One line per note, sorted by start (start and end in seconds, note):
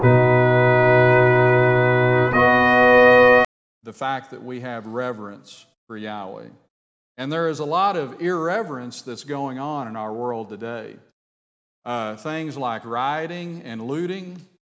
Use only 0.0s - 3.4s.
0.00 2.32 B2
0.00 2.31 D#4
0.00 2.31 F#4
0.00 2.32 B4
2.32 3.45 B3
2.32 3.45 F#4
2.32 3.45 B4
2.32 3.45 D#5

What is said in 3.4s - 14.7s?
the fact that we have reverence for Yahweh. And there is a lot of irreverence that's going on in our world today. Uh, things like rioting and looting,